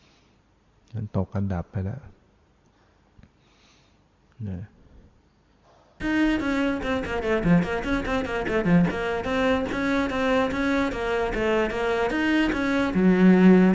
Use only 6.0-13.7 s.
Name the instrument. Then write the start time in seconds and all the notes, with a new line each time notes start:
cello
6.00 D#4
6.40 C#4
6.83 C4
7.05 A#3
7.22 A3
7.43 F3
7.62 A#3
7.84 C#4
8.05 C4
8.25 A#3
8.47 A3
8.65 F3
8.90 A#3
9.24 C4
9.71 C#4
10.09 C4
10.51 C#4
10.91 A#3
11.34 A3
11.70 A#3
12.10 D#4
12.52 C#4
12.94 F#3